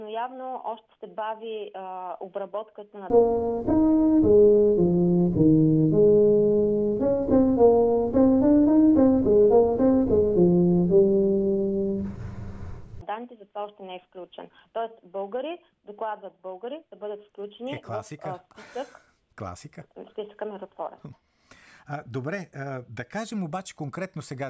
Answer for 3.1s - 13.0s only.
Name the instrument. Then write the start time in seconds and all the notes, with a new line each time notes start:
tuba
3.10 A#3
3.67 D#4
4.22 G#3
4.76 F3
5.35 D#3
5.91 G#3
7.00 C#4
7.30 C4
7.57 A#3
8.13 C4
8.41 D4
8.66 D#4
8.95 C4
9.24 G#3
9.50 A#3
9.78 C4
10.09 G#3
10.35 F3
10.89 G3